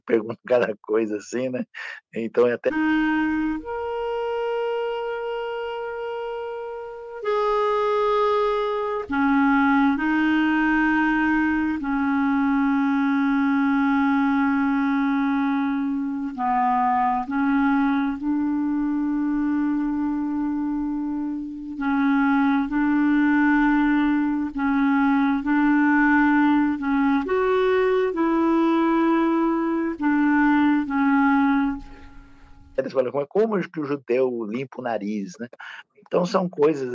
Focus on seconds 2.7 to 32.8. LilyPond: \new Staff \with { instrumentName = "clarinet" } { \time 4/4 \tempo 4 = 66 dis'4 ais'2.~ | ais'4 gis'2 cis'4 | dis'2 cis'2~ | cis'2. b4 |
cis'4 d'2.~ | d'4 cis'4 d'2 | cis'4 d'4. cis'8 fis'4 | e'2 d'4 cis'4 | }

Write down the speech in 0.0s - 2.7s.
perguntam cada coisa assim, né? Então até